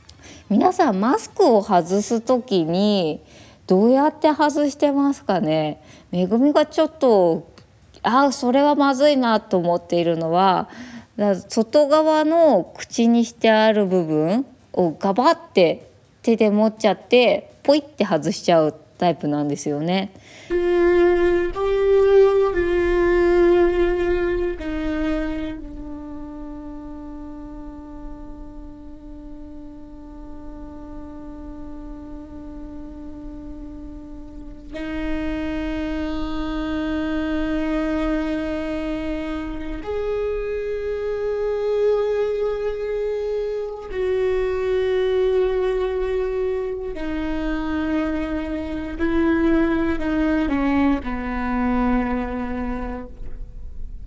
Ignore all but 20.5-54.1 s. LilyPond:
\new Staff \with { instrumentName = "viola" } { \time 4/4 \tempo 4 = 59 f'4 g'4 f'2 | dis'4 d'2.~ | d'1~ | d'2 dis'2~ |
dis'2. gis'4~ | gis'2. fis'4~ | fis'2 dis'2 | e'4 dis'8 cis'8 b2 | }